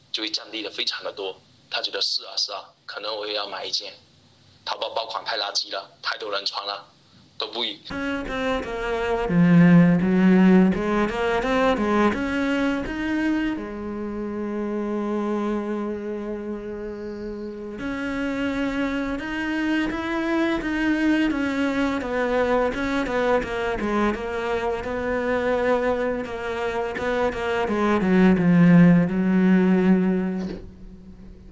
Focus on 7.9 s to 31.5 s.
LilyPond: \new Staff \with { instrumentName = "cello" } { \time 4/4 \tempo 4 = 85 cis'8 c'8 ais4 f4 fis4 | gis8 ais8 c'8 gis8 cis'4 dis'4 | gis1~ | gis2 cis'2 |
dis'4 e'4 dis'4 cis'4 | b4 cis'8 b8 ais8 gis8 ais4 | b2 ais4 b8 ais8 | gis8 fis8 f4 fis2 | }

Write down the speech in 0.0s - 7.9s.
就会降低的非常的多。他觉得是啊是啊，可能我也要买一件。淘宝爆款太垃圾了，太多人穿了。都不